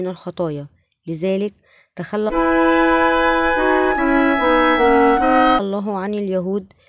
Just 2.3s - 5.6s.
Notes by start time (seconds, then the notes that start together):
2.30 E4 B4 G#5
3.55 D#4 F#4
3.94 C#4 E4 E5
4.38 B3 D#4
4.76 A#3 C#4 F#5
5.17 C4 D#4 D#5